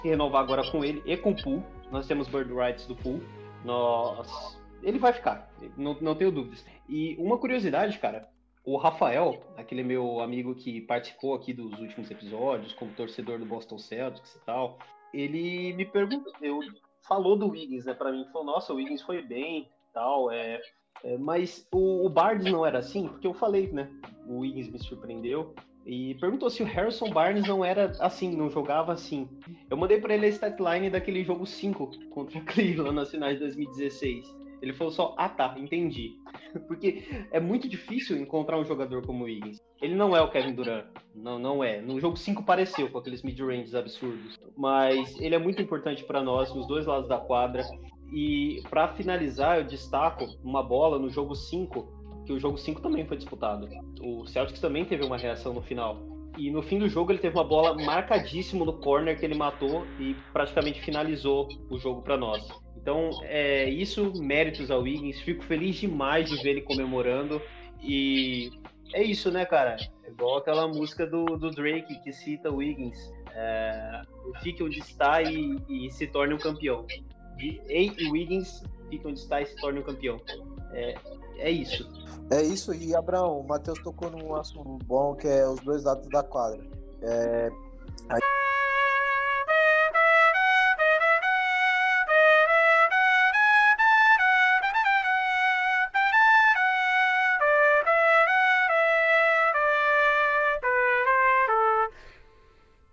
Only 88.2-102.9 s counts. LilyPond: \new Staff \with { instrumentName = "trumpet" } { \time 4/4 \tempo 4 = 140 cis''2. dis''4 | e''4 fis''4 dis''8 e''8 fis''4~ | fis''4 dis''4 e''4 fis''4 | gis''4 a''4 fis''4 g''16 a''16 g''8 |
fis''2 g''8 a''4 fis''8~ | fis''4. d''4 e''4 fis''8~ | fis''8 e''2 d''4.~ | d''4 b'4 c''4 a'4 | }